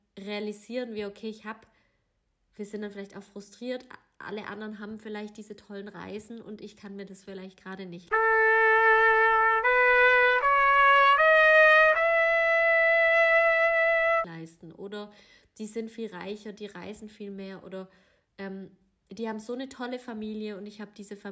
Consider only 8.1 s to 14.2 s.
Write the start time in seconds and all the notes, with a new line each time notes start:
8.11 A4
9.63 B4
10.41 C#5
11.17 D#5
11.95 E5